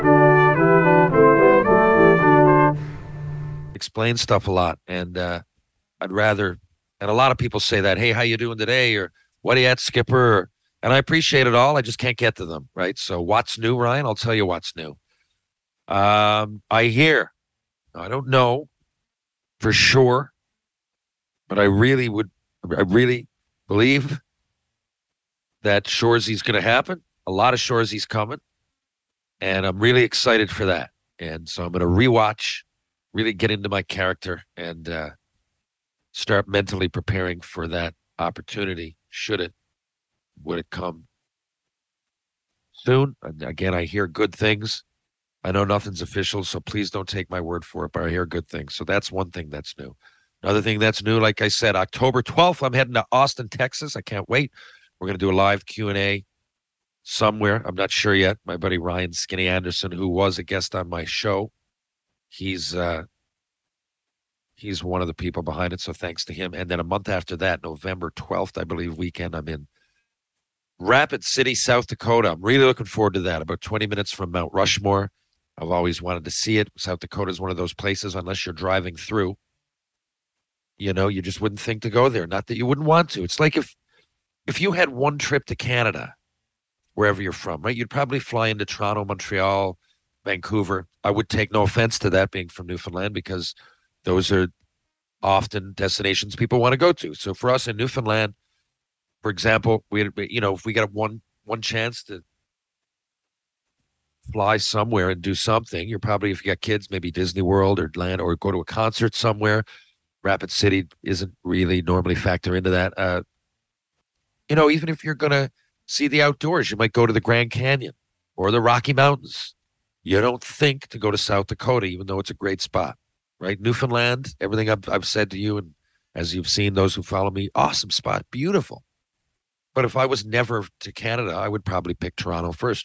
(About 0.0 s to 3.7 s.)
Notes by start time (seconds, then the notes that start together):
0.00 D3 D4 F#4 D5
0.54 E3 E4 G4 B4
0.83 D4 F#4
1.09 A3 C4 E4 C5
1.38 G3 B3
1.63 F#3 A3 A4 D5
1.94 E3 G4
2.19 D3 D4 F#4
2.46 C5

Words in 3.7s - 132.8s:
explain stuff a lot, and uh, I'd rather. And a lot of people say that, "Hey, how you doing today?" or "What are you at, Skipper?" And I appreciate it all. I just can't get to them, right? So, what's new, Ryan? I'll tell you what's new. Um, I hear, I don't know for sure, but I really would, I really believe that Shoresy's going to happen. A lot of Shoresy's coming, and I'm really excited for that. And so I'm going to rewatch, really get into my character, and uh, start mentally preparing for that opportunity. Should it, would it come soon? Again, I hear good things. I know nothing's official, so please don't take my word for it, but I hear good things. So that's one thing that's new. Another thing that's new, like I said, October 12th, I'm heading to Austin, Texas. I can't wait. We're going to do a live Q&A somewhere. I'm not sure yet. My buddy Ryan Skinny Anderson, who was a guest on my show, he's uh he's one of the people behind it. So thanks to him. And then a month after that, November 12th, I believe, weekend, I'm in Rapid City, South Dakota. I'm really looking forward to that. About 20 minutes from Mount Rushmore. I've always wanted to see it. South Dakota is one of those places, unless you're driving through, you know, you just wouldn't think to go there. Not that you wouldn't want to. It's like if if you had one trip to Canada, wherever you're from, right? You'd probably fly into Toronto, Montreal, Vancouver. I would take no offense to that being from Newfoundland because those are often destinations people want to go to. So for us in Newfoundland, for example, we you know if we get one one chance to fly somewhere and do something, you're probably if you got kids, maybe Disney World or land or go to a concert somewhere. Rapid City isn't really normally factor into that. Uh, you know, even if you're gonna see the outdoors, you might go to the Grand Canyon or the Rocky Mountains. You don't think to go to South Dakota, even though it's a great spot, right? Newfoundland, everything I've, I've said to you, and as you've seen, those who follow me, awesome spot, beautiful. But if I was never to Canada, I would probably pick Toronto first